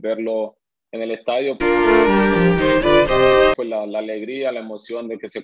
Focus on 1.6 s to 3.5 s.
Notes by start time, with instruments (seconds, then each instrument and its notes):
1.60 cello A#3, viola D4, violin F4 A#4
1.83 cello A3
2.07 cello G3, violin G4
2.34 cello F3
2.56 cello D#3, viola D#4, violin C5
2.82 cello D3, viola F4, violin B4 D5
3.06 cello C3, viola G4, violin C5 D#5
3.33 cello D#4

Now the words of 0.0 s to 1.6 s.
verlo en el estadio,